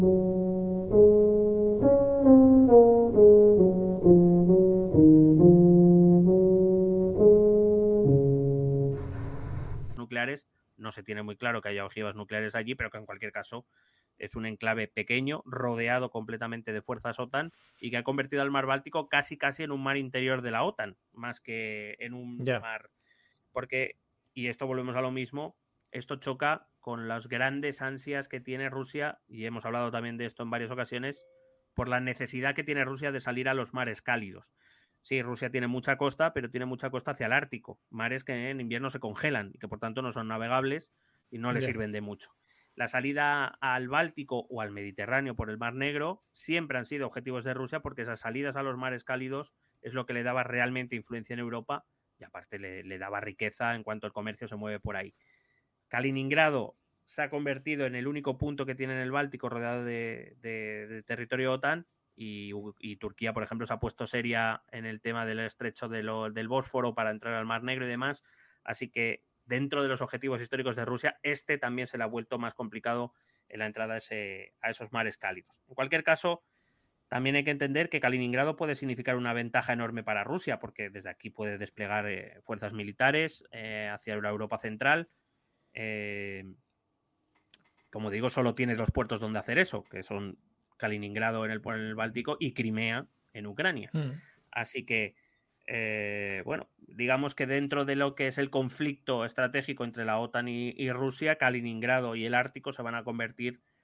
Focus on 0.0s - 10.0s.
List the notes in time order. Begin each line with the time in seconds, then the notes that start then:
0.00 F#3
0.91 G#3
1.82 C#4
2.23 C4
2.67 A#3
3.14 G#3
3.57 F#3
4.04 F3
4.47 F#3
4.93 D#3
5.39 F3
6.25 F#3
7.18 G#3
8.04 C#3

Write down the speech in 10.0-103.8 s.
nucleares. No se tiene muy claro que haya ojivas nucleares allí, pero que en cualquier caso es un enclave pequeño, rodeado completamente de fuerzas OTAN y que ha convertido al mar Báltico casi casi en un mar interior de la OTAN, más que en un mar. Porque, y esto volvemos a lo mismo, esto choca con las grandes ansias que tiene Rusia, y hemos hablado también de esto en varias ocasiones, por la necesidad que tiene Rusia de salir a los mares cálidos. Sí, Rusia tiene mucha costa, pero tiene mucha costa hacia el Ártico, mares que en invierno se congelan y que por tanto no son navegables y no le sirven de mucho. La salida al Báltico o al Mediterráneo por el Mar Negro siempre han sido objetivos de Rusia porque esas salidas a los mares cálidos es lo que le daba realmente influencia en Europa y aparte le, le daba riqueza en cuanto el comercio se mueve por ahí. Kaliningrado se ha convertido en el único punto que tiene en el Báltico rodeado de, territorio OTAN y, Turquía, por ejemplo, se ha puesto seria en el tema del estrecho del Bósforo para entrar al Mar Negro y demás. Así que dentro de los objetivos históricos de Rusia, este también se le ha vuelto más complicado en la entrada a esos mares cálidos. En cualquier caso, también hay que entender que Kaliningrado puede significar una ventaja enorme para Rusia, porque desde aquí puede desplegar eh, fuerzas militares eh, hacia la Europa central. Eh, como digo, solo tiene dos puertos donde hacer eso, que son Kaliningrado en el, en el Báltico y Crimea en Ucrania. Mm. Así que, eh, bueno, digamos que dentro de lo que es el conflicto estratégico entre la OTAN y, y Rusia, Kaliningrado y el Ártico se van a convertir